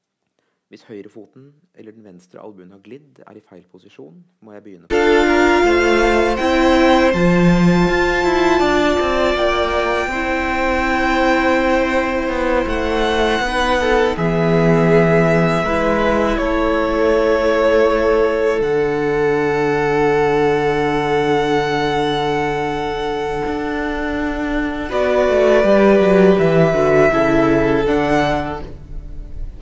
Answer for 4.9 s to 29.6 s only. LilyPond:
<<
  \new Staff \with { instrumentName = "violin" } { \time 4/4 \tempo 4 = 81 f''2 g''4 a''4~ | a''2 g''2~ | g''2~ g''8 fis''4.~ | fis''8 e''2. cis''8~ |
cis''2~ cis''8 fis''4.~ | fis''1~ | fis''2. d''4~ | d''4 e''2 fis''4 | }
  \new Staff \with { instrumentName = "violin" } { \time 4/4 a'8 ais'8 c''2.~ | c''4 d''2 c''4~ | c''2.~ c''8 b'8 | a'8 gis'2 b'4 a'8~ |
a'1~ | a'1~ | a'2. b'4~ | b'2 a'2 | }
  \new Staff \with { instrumentName = "viola" } { \time 4/4 f'2 e'4 f'4~ | f'2. e'4~ | e'2.~ e'8 dis'8~ | dis'8 b2 e'4.~ |
e'2~ e'8 d'4.~ | d'1~ | d'2. fis'4 | g'4. fis'8 e'4 d'4 | }
  \new Staff \with { instrumentName = "cello" } { \time 4/4 d'4 a4 c'4 f4 | f'8 e'8 d'8 c'8 ais4 c'4~ | c'2 b8 a4 b8~ | b8 e2 gis4 a8~ |
a2~ a8 d4.~ | d1~ | d4 d'2 b8 a8 | g8 fis8 e8 d8 cis4 d4 | }
>>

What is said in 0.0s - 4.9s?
Hvis høyrefoten eller den venstre albuen har glidd, er i feil posisjon, må jeg begynne